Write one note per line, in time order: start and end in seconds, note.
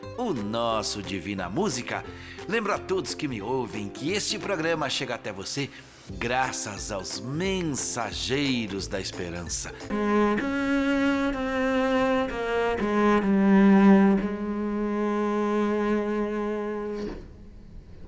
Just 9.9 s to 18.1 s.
9.90 10.38 G#3
10.40 11.33 C#4
11.33 12.29 C4
12.29 12.77 A#3
12.80 13.22 G#3
13.22 14.17 G3
14.20 17.06 G#3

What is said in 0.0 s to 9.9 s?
o nosso Divina Música. Lembro a todos que me ouvem que este programa chega até você graças aos mensageiros da esperança.